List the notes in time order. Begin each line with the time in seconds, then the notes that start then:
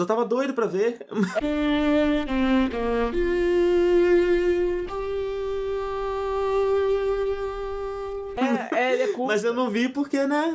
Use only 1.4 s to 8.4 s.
1.41 D4
2.27 C4
2.72 A#3
3.12 F4
4.88 G4